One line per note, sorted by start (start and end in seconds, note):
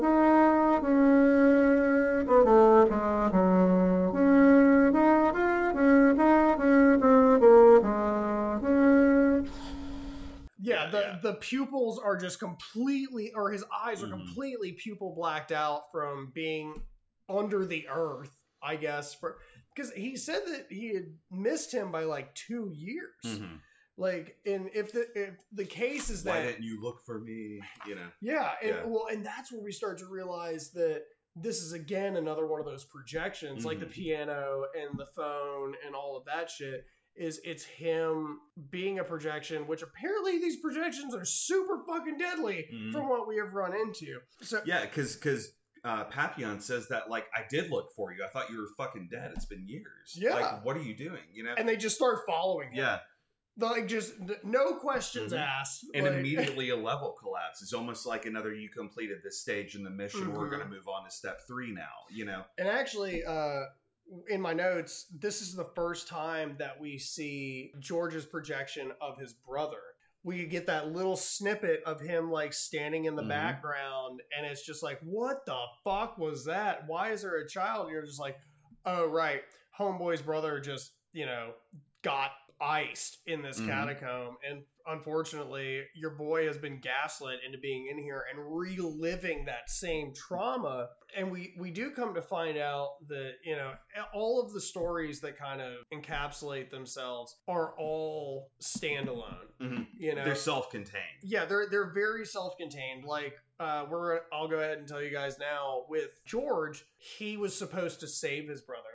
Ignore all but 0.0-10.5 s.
0.00 0.81 D#4
0.81 2.25 C#4
2.26 2.44 B3
2.44 2.85 A3
2.89 3.30 G#3
3.31 4.11 F#3
4.11 4.92 C#4
4.92 5.33 D#4
5.33 5.73 F4
5.73 6.14 C#4
6.17 6.57 D#4
6.57 6.98 C#4
7.00 7.39 C4
7.39 7.80 A#3
7.81 8.60 G#3
8.60 9.43 C#4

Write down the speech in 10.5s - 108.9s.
yeah, the yeah. the pupils are just completely or his eyes are Mhm. completely pupil blacked out from being under the earth, I guess, for because he said that he had missed him by like 2 years. Mhm. Like and if the if the case is that Why didn't you look for me? You know. yeah, and Yeah. well, and that's where we start to realize that this is again another one of those projections, like the Mhm. piano and the phone and all of that shit. Is it's him being a projection, which apparently these projections are super fucking deadly Mhm. from what we have run into. So Yeah, because because uh, Papillon says that like I did look for you. I thought you were fucking dead. It's been years. Yeah. Like what are you doing? You know. and they just start following him. yeah, like just no questions Mhm. asked. and Like- immediately a level collapse. It's almost like another. You completed this stage in the mission. We're Mhm. going to move on to step three now. You know. And actually, uh, in my notes, this is the first time that we see George's projection of his brother. We get that little snippet of him like standing in the Mhm. background, and it's just like, what the fuck was that? Why is there a child? And you're just like, oh, right. Homeboy's brother just, you know, got iced in this Mhm. catacomb and unfortunately your boy has been gaslit into being in here and reliving that same trauma and we we do come to find out that you know all of the stories that kind of encapsulate themselves are all standalone Mhm. you know They're self-contained. yeah, they're they're very self-contained. Like uh, we're I'll go ahead and tell you guys now. With George, he was supposed to save his brother.